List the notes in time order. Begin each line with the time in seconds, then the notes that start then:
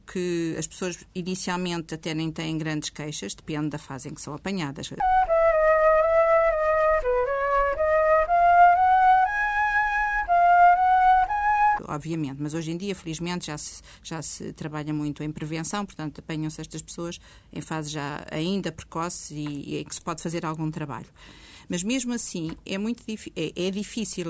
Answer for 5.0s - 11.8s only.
5.00 F#5
5.27 E5
5.52 D#5
6.01 E5
6.50 D#5
7.02 B4
7.25 C#5
7.76 D#5
8.27 F5
8.75 F#5
9.25 G#5
10.27 F5
10.75 F#5
11.28 G#5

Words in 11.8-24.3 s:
obviamente, mas hoje em dia, felizmente, já se, já se trabalha muito em prevenção, portanto, apanham-se estas pessoas em fase já ainda precoce e, e em que se pode fazer algum trabalho. Mas mesmo assim, é, muito é, é difícil